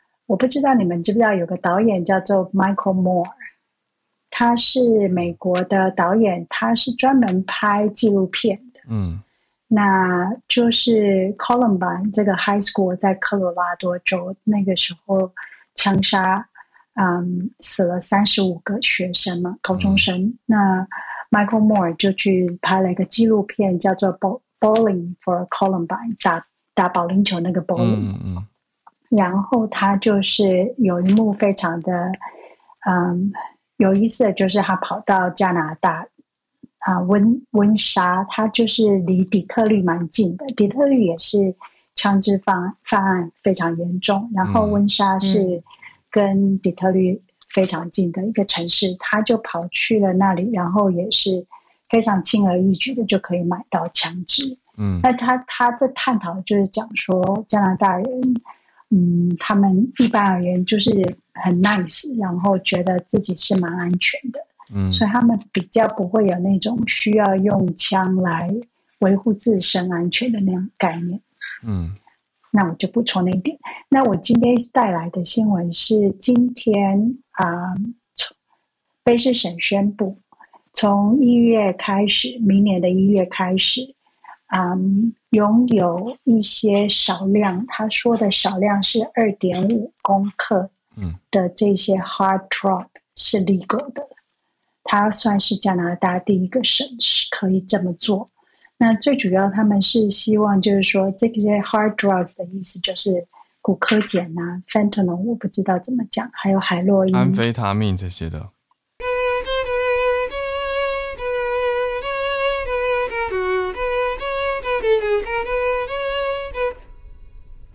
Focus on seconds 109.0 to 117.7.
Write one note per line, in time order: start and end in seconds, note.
109.00 109.43 B4
109.45 109.64 C5
109.64 110.28 B4
110.30 111.16 C#5
111.18 112.01 B4
112.01 112.65 C#5
112.65 113.08 B4
113.09 113.31 A#4
113.31 113.74 F#4
113.74 114.17 B4
114.19 114.62 C#5
114.62 114.81 B4
114.81 115.01 A4
115.01 115.23 G#4
115.25 115.45 A#4
115.45 115.87 B4
115.87 116.51 C#5
116.53 116.75 B4